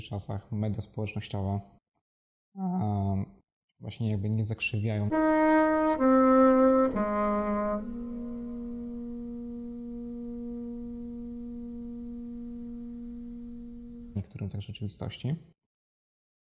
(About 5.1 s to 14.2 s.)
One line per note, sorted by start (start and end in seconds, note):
5.10 5.98 D#4
5.98 6.89 C4
6.94 7.81 G#3
7.81 14.15 A#3